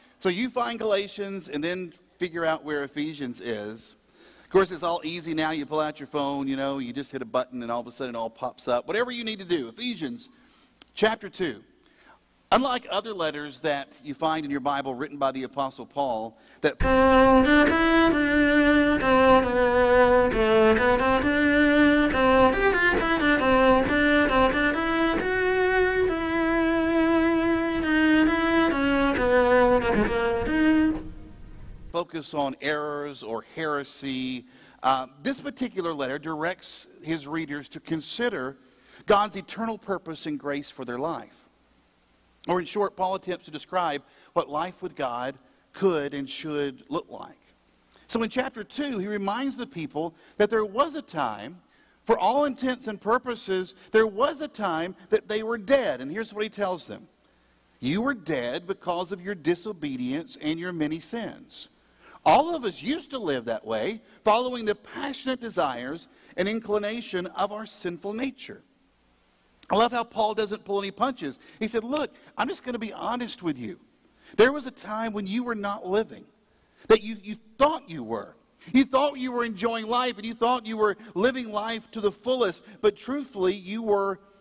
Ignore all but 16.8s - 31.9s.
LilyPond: \new Staff \with { instrumentName = "cello" } { \time 4/4 \tempo 4 = 136 c'4. d'8 e'4 d'4~ | d'4 c'4 b2 | a4 b8 c'8 d'2 | c'4 g'8 f'8 e'8 d'8 c'4 |
d'4 c'8 d'8 e'4 fis'4~ | fis'4 e'2.~ | e'4 dis'4 e'4 cis'4 | b4. ais16 gis16 ais4 dis'4 | }